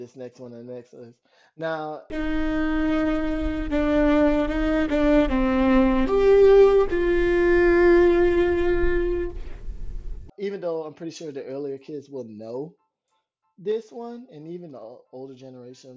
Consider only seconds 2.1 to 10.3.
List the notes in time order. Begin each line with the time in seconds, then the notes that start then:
2.10 D#4
3.70 D4
4.48 D#4
4.89 D4
5.29 C4
6.07 G4
6.90 F4